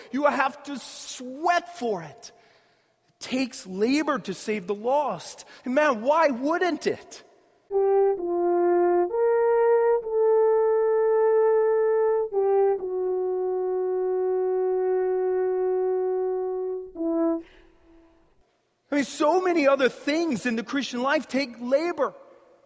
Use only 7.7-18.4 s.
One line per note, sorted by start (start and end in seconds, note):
7.70 8.16 G4
8.17 9.10 F4
9.10 10.02 A#4
10.02 12.32 A4
12.32 12.78 G4
12.79 16.94 F#4
16.95 17.41 E4